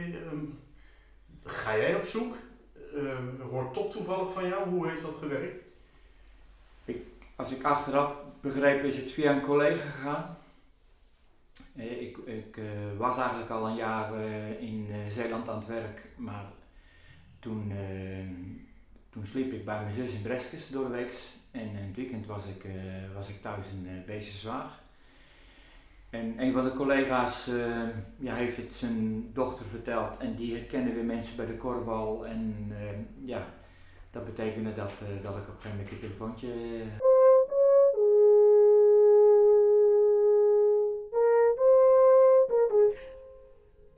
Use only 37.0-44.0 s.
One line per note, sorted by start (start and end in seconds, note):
37.00 37.46 C5
37.48 37.93 C#5
37.93 41.12 G#4
41.12 41.57 A#4
41.57 42.49 C5
42.49 42.70 A#4
42.70 42.93 G#4